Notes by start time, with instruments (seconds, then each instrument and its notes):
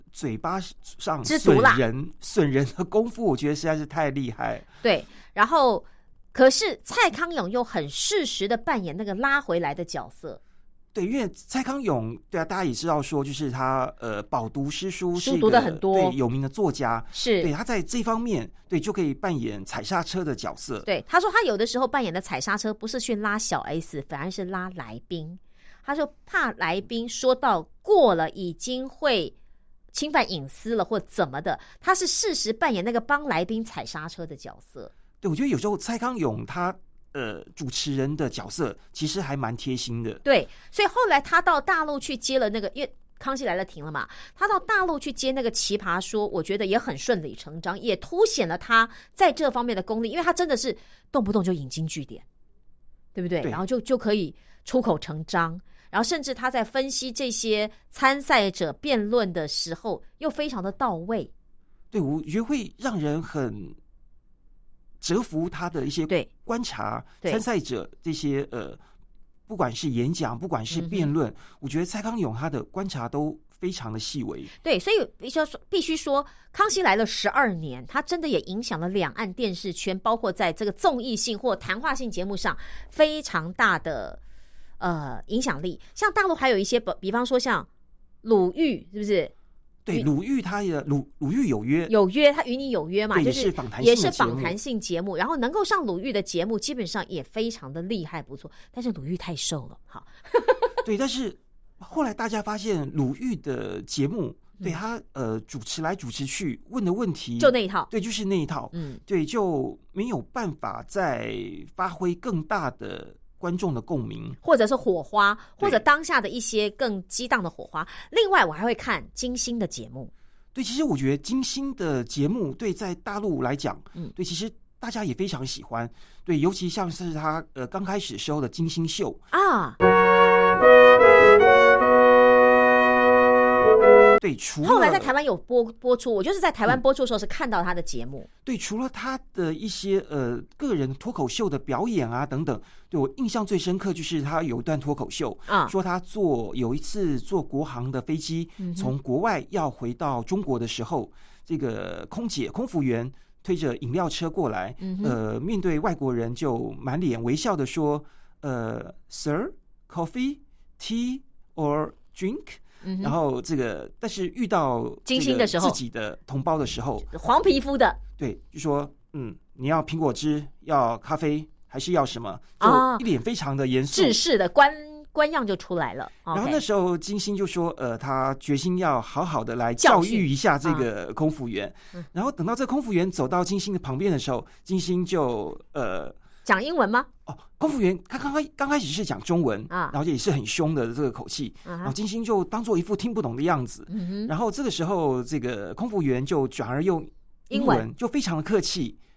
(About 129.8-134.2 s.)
129.80 tuba F#3, trombone F#4, horn A#4, trumpet C#5
130.59 tuba B3, horn B4, trumpet D#5
130.98 tuba A#3, trombone G#4, trumpet E5
131.21 tuba G#3
131.39 tuba A#3, trombone F#4, horn C#5, trumpet F#5
131.79 tuba B3, horn B4, trumpet D#5
133.63 tuba A3
133.79 tuba G#3, trombone B3, trumpet E5